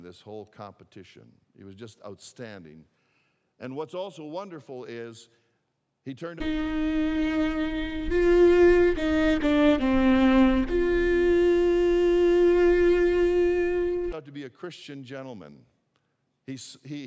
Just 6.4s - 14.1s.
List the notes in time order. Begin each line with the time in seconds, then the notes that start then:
6.40 D#4
8.10 F4
8.96 D#4
9.42 D4
9.79 C4
10.69 F4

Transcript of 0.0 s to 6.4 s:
this whole competition. He was just outstanding. And what's also wonderful is he turned